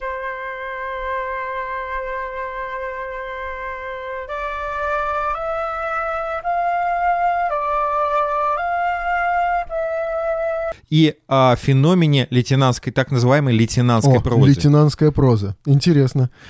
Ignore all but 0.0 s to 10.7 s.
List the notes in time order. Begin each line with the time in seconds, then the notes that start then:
0.00 C5
4.28 D5
5.34 E5
6.43 F5
7.50 D5
8.57 F5
9.69 E5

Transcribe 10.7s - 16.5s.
и о феномене лейтенантской, так называемой лейтенантской о, прозы. лейтенантская проза. Интересно.